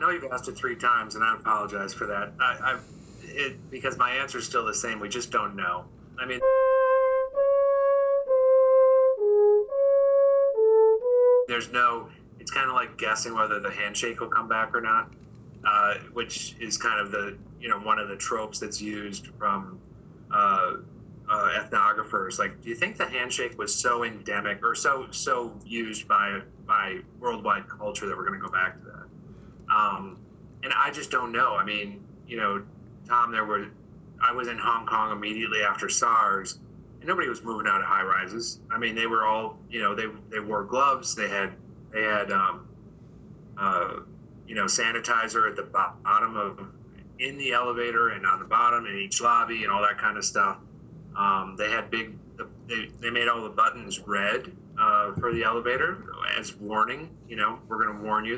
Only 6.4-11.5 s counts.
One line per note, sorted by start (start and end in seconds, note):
6.40 7.32 C5
7.33 8.25 C#5
8.27 9.17 C5
9.17 9.63 G#4
9.68 10.54 C#5
10.54 11.00 A4
11.00 11.47 B4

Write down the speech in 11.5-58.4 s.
there's no. It's kind of like guessing whether the handshake will come back or not, uh, which is kind of the you know one of the tropes that's used from uh, uh, ethnographers. Like, do you think the handshake was so endemic or so so used by by worldwide culture that we're going to go back to that? Um, and I just don't know. I mean, you know, Tom, there were I was in Hong Kong immediately after SARS, and nobody was moving out of high rises. I mean, they were all, you know, they they wore gloves. They had they had, um, uh, you know, sanitizer at the bottom of in the elevator and on the bottom in each lobby and all that kind of stuff. Um, they had big. They they made all the buttons red uh, for the elevator as warning. You know, we're going to warn you